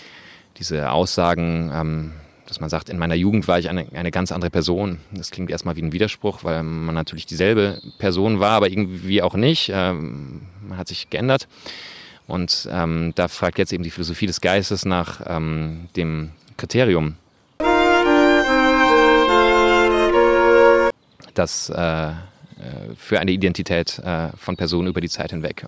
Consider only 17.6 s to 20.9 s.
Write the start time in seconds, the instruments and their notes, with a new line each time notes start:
17.60 bassoon D#4, clarinet F4, oboe A#4, violin F5
18.04 bassoon D4, violin G5
18.43 bassoon C4, clarinet D#4, oboe C5
18.87 bassoon A#3
19.26 bassoon A3, clarinet F4, violin F5
19.91 violin D#5
20.12 bassoon A#3, oboe A#4, violin C#5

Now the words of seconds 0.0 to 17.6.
diese Aussagen, ähm, dass man sagt, in meiner Jugend war ich eine, eine ganz andere Person. Das klingt erstmal wie ein Widerspruch, weil man natürlich dieselbe Person war, aber irgendwie auch nicht. Ähm, man hat sich geändert. Und ähm, da fragt jetzt eben die Philosophie des Geistes nach ähm, dem Kriterium,